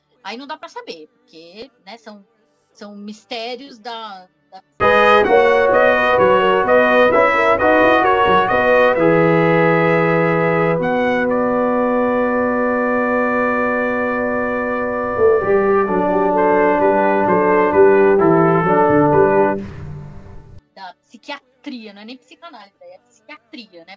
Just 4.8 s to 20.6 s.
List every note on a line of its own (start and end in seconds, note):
4.80 5.26 G#3
4.80 5.25 G#4
4.80 5.27 B4
4.80 5.24 D#5
5.24 5.71 A#3
5.24 7.10 F#4
5.24 5.95 C#5
5.24 5.70 F#5
5.71 6.17 B3
5.71 6.18 D#5
5.95 6.40 B4
6.18 6.64 F#3
6.18 6.65 C#5
6.40 6.63 A#4
6.63 7.10 B3
6.63 7.32 B4
6.63 7.11 D#5
7.11 7.59 C#4
7.11 7.59 E4
7.11 7.57 E5
7.34 7.57 A#4
7.57 7.82 D#4
7.57 8.98 F#4
7.57 8.02 B4
7.57 8.04 D#5
7.82 8.01 E4
8.01 8.24 F#4
8.01 8.48 A#4
8.01 8.48 C#5
8.26 8.49 F#3
8.48 8.96 B3
8.48 15.85 B4
8.48 8.94 D#5
8.94 10.79 E3
8.94 10.78 G#4
8.94 10.79 E5
10.78 15.17 B3
10.78 15.39 F#4
10.78 11.27 F#5
11.29 16.36 D5
15.17 15.40 A3
15.40 15.88 G3
15.40 15.86 G4
15.85 16.79 F#3
15.85 18.18 D4
15.85 16.09 A4
16.11 16.32 G4
16.32 16.78 A4
16.32 16.80 C5
16.79 17.25 G3
16.79 17.27 G4
16.79 17.26 B4
17.26 17.72 F#3
17.26 17.73 A4
17.26 17.72 C5
17.72 18.18 G3
17.72 18.65 G4
17.72 18.18 B4
18.18 18.63 E3
18.18 18.64 E4
18.18 19.11 A4
18.63 18.86 F#3
18.63 19.57 D4
18.63 19.32 A4
18.89 19.12 D3
19.11 19.59 G3
19.11 19.57 B4
19.32 19.56 G4